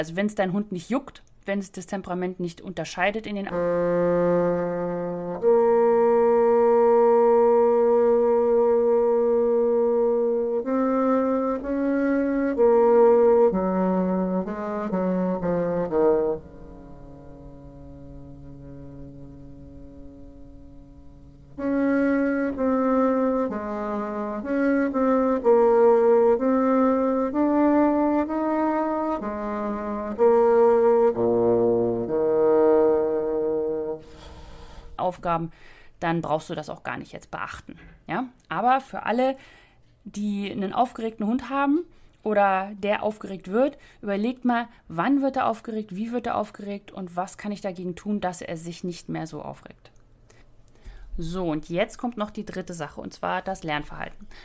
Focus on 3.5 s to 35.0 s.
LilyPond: \new Staff \with { instrumentName = "bassoon" } { \time 4/4 \tempo 4 = 63 f2 ais2~ | ais2.~ ais8 c'8~ | c'8 cis'4 ais4 fis4 gis8 | fis8 f8 dis8 cis2~ cis8~ |
cis2. cis'4 | c'4 gis4 cis'8 c'8 ais4 | c'4 d'4 dis'4 gis4 | ais4 ais,4 dis2 | }